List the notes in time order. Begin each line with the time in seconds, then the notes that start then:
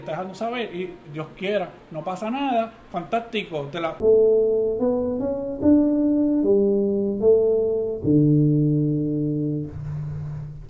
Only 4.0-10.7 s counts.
4.00 A3
4.79 B3
5.19 C#4
5.62 D4
6.43 G3
7.20 A3
8.04 D3